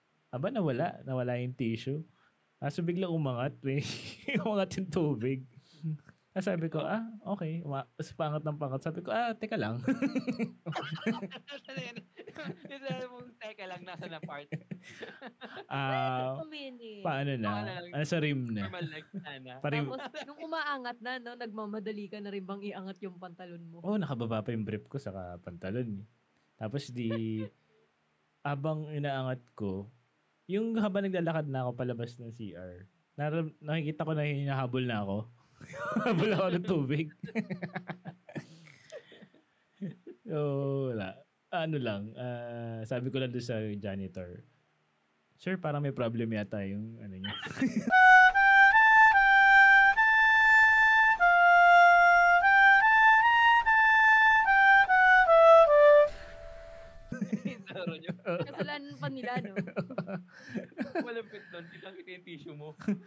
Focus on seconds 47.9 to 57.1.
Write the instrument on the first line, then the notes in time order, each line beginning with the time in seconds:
clarinet
47.90 F#5
48.33 G5
48.72 A5
49.12 G5
49.95 A5
51.19 F5
52.41 G5
52.81 A5
53.22 A#5
53.64 A5
54.44 G5
54.87 F#5
55.26 E5
55.66 D5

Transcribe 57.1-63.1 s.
Zoro nyo. Kasalanan pa nila, no? Malapit doon. Kitang-kita yung tissue mo.